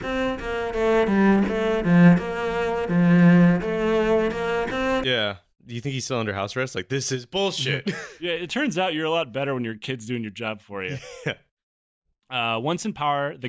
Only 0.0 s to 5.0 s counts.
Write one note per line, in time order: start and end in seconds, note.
0.02 0.38 C4
0.39 0.74 A#3
0.74 1.07 A3
1.07 1.43 G3
1.48 1.84 A3
1.84 2.17 F3
2.17 2.88 A#3
2.88 3.60 F3
3.61 4.31 A3
4.31 4.67 A#3
4.70 5.04 C4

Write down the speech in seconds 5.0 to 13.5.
Yeah. Do you think he's still under house arrest? Like this is bullshit. Yeah, it turns out you're a lot better when your kid's doing your job for you. Yeah. Uh, once in power, the